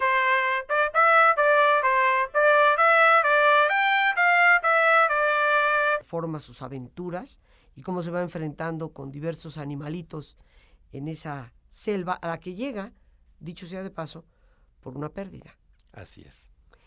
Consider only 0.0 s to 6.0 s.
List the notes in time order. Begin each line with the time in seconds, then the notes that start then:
0.00 C5
0.69 D5
0.93 E5
1.36 D5
1.83 C5
2.33 D5
2.77 E5
3.23 D5
3.69 G5
4.15 F5
4.62 E5
5.08 D5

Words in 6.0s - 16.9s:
forma sus aventuras y cómo se va enfrentando con diversos animalitos en esa selva a la que llega, dicho sea de paso, por una pérdida. Así es.